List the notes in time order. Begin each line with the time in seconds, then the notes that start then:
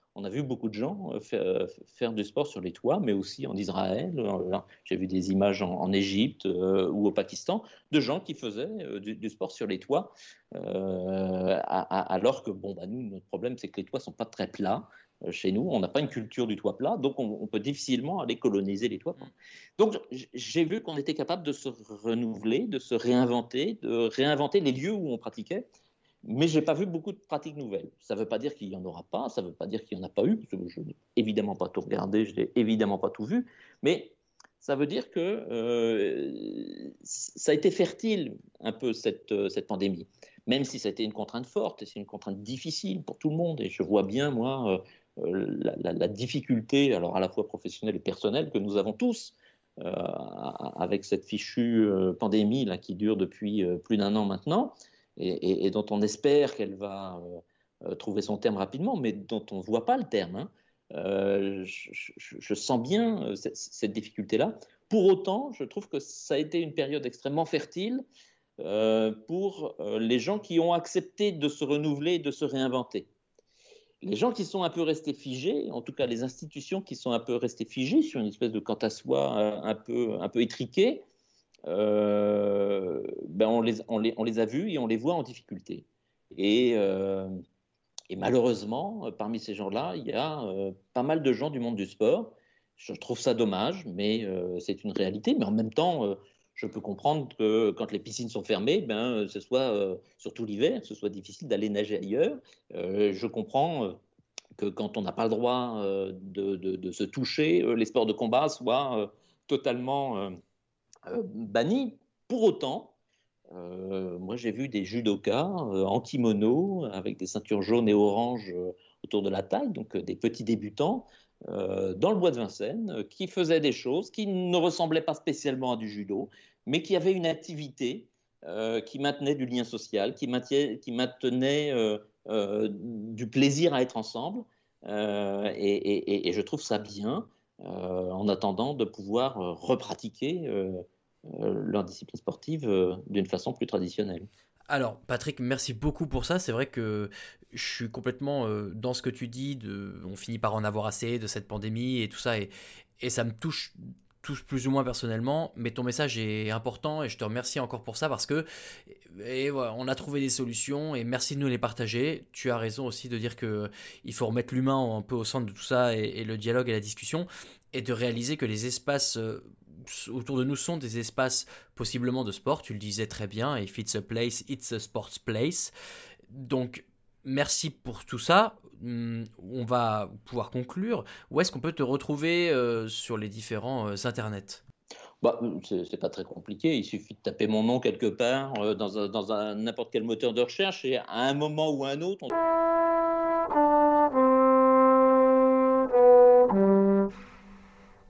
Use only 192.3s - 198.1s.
192.30 E4
193.53 D4
194.11 C4
195.89 B3
196.50 G3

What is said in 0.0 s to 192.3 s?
On a vu beaucoup de gens faire, du sport sur les toits, mais aussi en Israël. J'ai vu des images en, Égypte ou au Pakistan de gens qui faisaient du, sport sur les toits, alors que bon, bah, nous, notre problème, c'est que les toits sont pas très plats euh, chez nous. On n'a pas une culture du toit plat, donc on, peut difficilement aller coloniser les toits plats. Donc j'ai vu qu'on était capable de se renouveler, de se réinventer, de réinventer les lieux où on pratiquait. Mais je n'ai pas vu beaucoup de pratiques nouvelles. Ça ne veut pas dire qu'il n'y en aura pas, ça ne veut pas dire qu'il n'y en a pas eu, parce que je n'ai évidemment pas tout regardé, je n'ai évidemment pas tout vu, mais ça veut dire que euh, ça a été fertile un peu cette, cette pandémie, même si ça a été une contrainte forte, et c'est une contrainte difficile pour tout le monde, et je vois bien, moi, euh, euh, la, difficulté, alors à la fois professionnelle et personnelle, que nous avons tous euh, avec cette fichue euh, pandémie là, qui dure depuis plus d'un an maintenant, et, dont on espère qu'elle va trouver son terme rapidement, mais dont on ne voit pas le terme. Hein. je, sens bien cette, difficulté-là. Pour autant, je trouve que ça a été une période extrêmement fertile pour les gens qui ont accepté de se renouveler de se réinventer les gens qui sont un peu restés figés, en tout cas les institutions qui sont un peu restées figées sur une espèce de quant à soi euh, un peu, un peu étriqué, euh, ben on, les, a vus et on les voit en difficulté. Et, euh, malheureusement, parmi ces gens-là, il y a pas mal de gens du monde du sport. Je trouve ça dommage, mais c'est une réalité. Mais en même temps, je peux comprendre que quand les piscines sont fermées, ben, ce soit, euh, surtout l'hiver, ce soit difficile d'aller nager ailleurs. Euh, je comprends euh, que quand on n'a pas le droit de, se toucher, les sports de combat soient totalement bannis. Pour autant, moi j'ai vu des judokas en kimono avec des ceintures jaunes et oranges autour de la taille, donc des petits débutants, euh, dans le bois de Vincennes, euh, qui faisait des choses qui ne ressemblaient pas spécialement à du judo, mais qui avait une activité euh, qui maintenait du lien social, qui maintenait, qui maintenait du plaisir à être ensemble. Et, et, je trouve ça bien, en attendant de pouvoir repratiquer leur discipline sportive d'une façon plus traditionnelle. Alors, Patrick, merci beaucoup pour ça. C'est vrai que je suis complètement euh, dans ce que tu dis. On finit par en avoir assez de cette pandémie et tout ça. Et, ça me touche touche plus ou moins personnellement, mais ton message est important et je te remercie encore pour ça parce que on a trouvé des solutions et merci de nous les partager. Tu as raison aussi de dire que il faut remettre l'humain un peu au centre de tout ça et, le dialogue et la discussion et de réaliser que les espaces euh, autour de nous sont des espaces possiblement de sport. Tu le disais très bien, if it's a place, it's a sports place. Donc merci pour tout ça. Hmm, on va pouvoir conclure. Où est-ce qu'on peut te retrouver euh, sur les différents euh, internets? Bah, c'est pas très compliqué, il suffit de taper mon nom quelque part euh, dans, dans n'importe quel moteur de recherche et à un moment ou à un autre, on